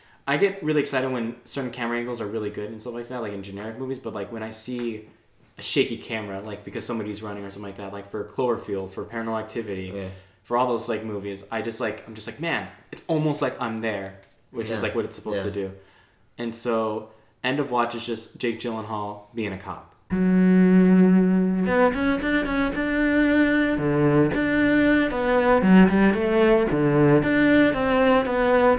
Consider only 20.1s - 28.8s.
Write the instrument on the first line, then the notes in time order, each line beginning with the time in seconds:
cello
20.10 F#3
21.66 B3
21.94 C#4
22.21 D4
22.45 C#4
22.75 D4
23.78 D3
24.34 D4
25.10 B3
25.62 F#3
25.88 G3
26.14 A3
26.71 D3
27.22 D4
27.73 C4
28.25 B3